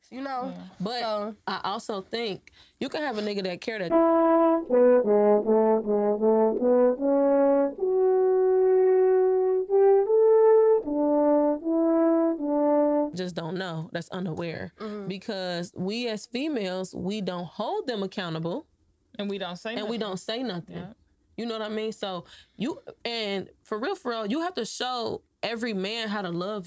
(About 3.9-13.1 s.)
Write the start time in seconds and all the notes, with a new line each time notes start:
3.90 E4
4.69 B3
5.04 G#3
5.44 A3
5.83 G#3
6.17 A3
6.59 B3
6.97 C#4
7.77 F#4
9.68 G4
10.05 A4
10.85 D4
11.61 E4
12.38 D4